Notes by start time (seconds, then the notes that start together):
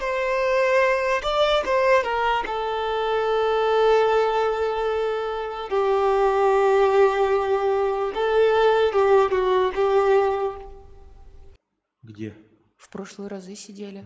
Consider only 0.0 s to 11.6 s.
0.00 C5
1.22 D5
1.65 C5
2.03 A#4
2.46 A4
5.69 G4
8.14 A4
8.92 G4
9.31 F#4
9.75 G4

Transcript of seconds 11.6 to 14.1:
Где? В прошлые разы сидели.